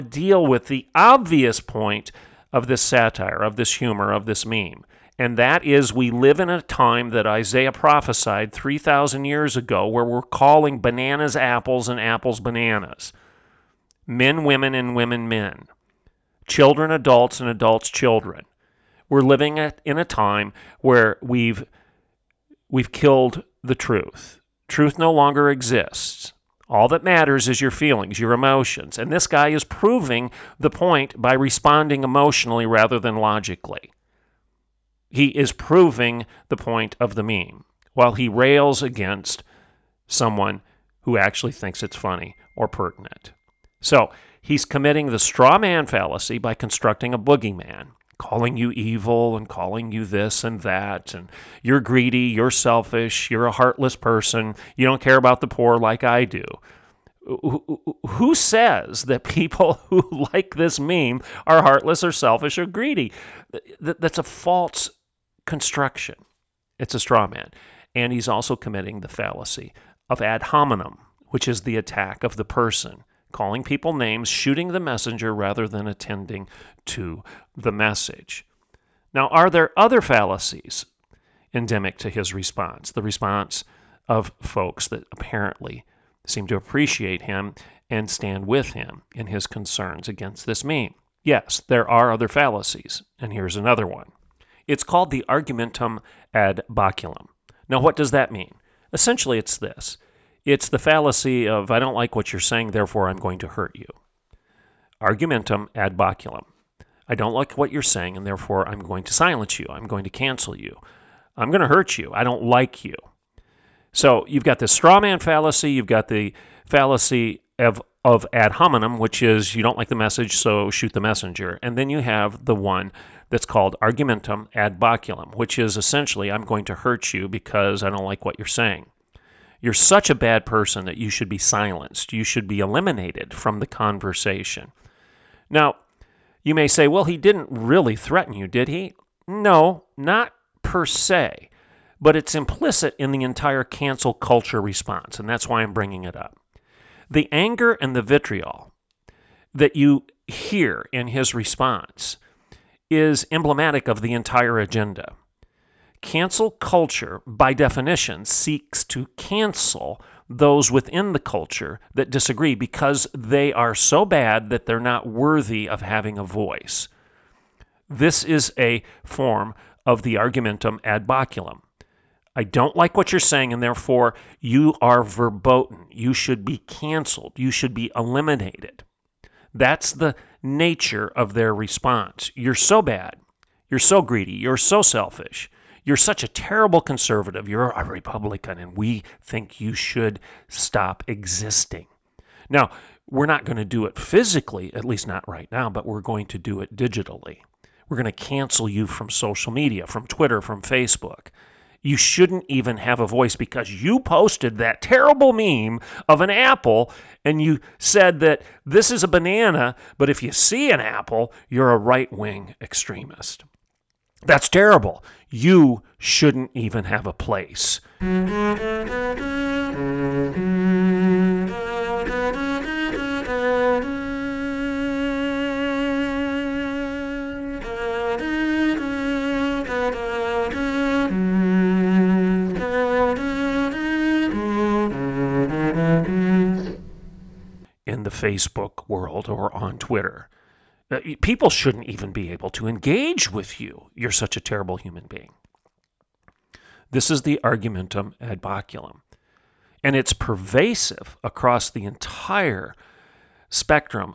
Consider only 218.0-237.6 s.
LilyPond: \new Staff \with { instrumentName = "cello" } { \time 4/4 \tempo 4 = 103 fis8 gis8 a8 b8 cis'4 cis4 | fis2 ais4 b8 cis'8 | dis'8 cis'8 b4 cis'2~ | cis'1~ |
cis'8 ais4 dis'4 cis'4. | b8 ais4 cis'4 fis4.~ | fis4 b4 cis'4 dis'4 | gis4 cis4 dis8 e8 fis4 | }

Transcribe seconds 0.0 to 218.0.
deal with the obvious point of this satire, of this humor, of this meme and that is we live in a time that Isaiah prophesied 3,000 years ago where we're calling bananas apples and apples bananas, men, women, and women, men, children, adults, and adults, children. We're living in a time where we've, we've killed the truth. Truth no longer exists. All that matters is your feelings, your emotions. And this guy is proving the point by responding emotionally rather than logically. He is proving the point of the meme while he rails against someone who actually thinks it's funny or pertinent. So he's committing the straw man fallacy by constructing a boogeyman, calling you evil and calling you this and that, and you're greedy, you're selfish, you're a heartless person, you don't care about the poor like I do. Who says that people who like this meme are heartless or selfish or greedy? That's a false construction. It's a straw man. And he's also committing the fallacy of ad hominem, which is the attack of the person, calling people names, shooting the messenger rather than attending to the message. Now, are there other fallacies endemic to his response? The response of folks that apparently seem to appreciate him and stand with him in his concerns against this meme. Yes, there are other fallacies, and here's another one. It's called the argumentum ad baculum. Now, what does that mean? Essentially, it's this it's the fallacy of, I don't like what you're saying, therefore I'm going to hurt you. Argumentum ad baculum. I don't like what you're saying, and therefore I'm going to silence you. I'm going to cancel you. I'm going to hurt you. I don't like you. So you've got the straw man fallacy, you've got the fallacy of, of ad hominem, which is you don't like the message, so shoot the messenger. And then you have the one that's called argumentum ad baculum, which is essentially I'm going to hurt you because I don't like what you're saying. You're such a bad person that you should be silenced. You should be eliminated from the conversation. Now, You may say, well, he didn't really threaten you, did he? No, not per se, but it's implicit in the entire cancel culture response, and that's why I'm bringing it up. The anger and the vitriol that you hear in his response is emblematic of the entire agenda. Cancel culture, by definition, seeks to cancel those within the culture that disagree because they are so bad that they're not worthy of having a voice. This is a form of the argumentum ad baculum. I don't like what you're saying, and therefore you are verboten. You should be canceled. You should be eliminated. That's the nature of their response. You're so bad. You're so greedy. You're so selfish. You're such a terrible conservative. You're a Republican, and we think you should stop existing. Now, we're not going to do it physically, at least not right now, but we're going to do it digitally. We're going to cancel you from social media, from Twitter, from Facebook. You shouldn't even have a voice because you posted that terrible meme of an apple and you said that this is a banana, but if you see an apple, you're a right wing extremist. That's terrible. You shouldn't even have a place